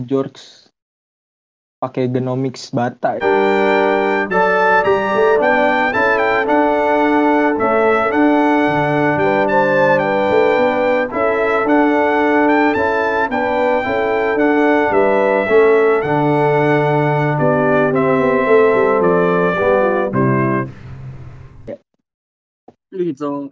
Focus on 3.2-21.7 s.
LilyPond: <<
  \new Staff \with { instrumentName = "trumpet" } { \time 4/4 \tempo 4 = 110 g''2 a''4 ais''4 | g''4 a''8 g''8 fis''2 | e''4 fis''2 g''8 a''8~ | a''8 g''2 e''4 fis''8~ |
fis''4 g''8 a''4 g''4.~ | g''8 fis''4 e''2 fis''8~ | fis''2 d''4 e''4~ | e''4 d''2 c''4 | }
  \new Staff \with { instrumentName = "horn" } { \time 4/4 ais'2 d''2~ | d''4 a'2.~ | a'2. b'8 c''8~ | c''8 b'2 a'4.~ |
a'2~ a'8 b'4 a'8~ | a'4. b'4 a'4.~ | a'2 g'2 | a'2 g'8 f'8 e'4 | }
  \new Staff \with { instrumentName = "trombone" } { \time 4/4 d'2 a'4 g'4 | d'4 e'4 d'2 | a4 d'2.~ | d'2~ d'8 e'4 d'8~ |
d'4. e'4 d'4 e'8~ | e'8 d'2 cis'4 d'8~ | d'2. c'4~ | c'2 b4 g4 | }
  \new Staff \with { instrumentName = "tuba" } { \time 4/4 g2 fis4 g8 a8 | b4 cis'4 d'2 | cis'4 d'4 d4 g4~ | g4 a8 b4 cis'4 d'8~ |
d'4. cis'4 b4 cis'8~ | cis'8 d'4 g4 a4 d8~ | d2 b4 c'8 b8 | a8 g8 f4 g4 c4 | }
>>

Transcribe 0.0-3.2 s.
George pakai genomics bata